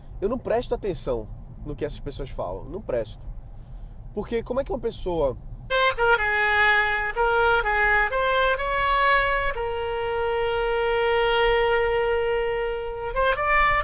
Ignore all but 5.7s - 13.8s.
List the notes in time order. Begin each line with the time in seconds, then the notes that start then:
5.70 C5
5.97 A#4
6.17 G#4
7.15 A#4
7.63 G#4
8.10 C5
8.57 C#5
9.55 A#4
13.14 C5
13.35 D5